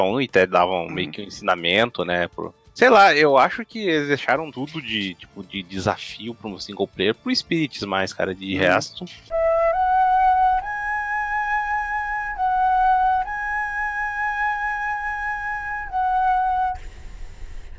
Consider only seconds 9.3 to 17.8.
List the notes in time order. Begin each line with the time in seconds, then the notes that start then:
9.30 E5
9.72 F#5
10.61 G#5
12.36 F#5
13.24 G#5
15.89 F#5